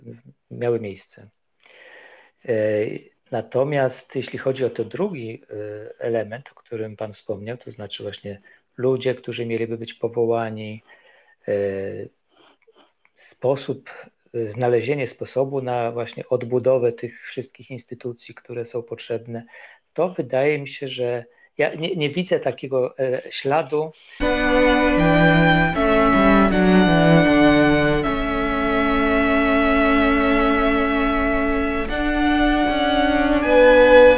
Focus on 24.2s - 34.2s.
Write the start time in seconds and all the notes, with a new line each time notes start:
24.20 B3 D4 B4 F#5
24.96 E3 G5
25.74 A3 C#4 A4 E5
26.14 G3
26.50 F#3 D4 F#5
26.86 E3
27.28 D3
28.03 A3 C#4 E5
31.87 D4 F#5
32.69 C#4
33.41 B3 B4 G#5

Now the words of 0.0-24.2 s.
miały miejsce. Natomiast jeśli chodzi o ten drugi y, element, o którym Pan wspomniał, to znaczy właśnie ludzie, którzy mieliby być powołani, y, sposób, y, znalezienie sposobu na właśnie odbudowę tych wszystkich instytucji, które są potrzebne, to wydaje mi się, że ja nie, nie widzę takiego e, śladu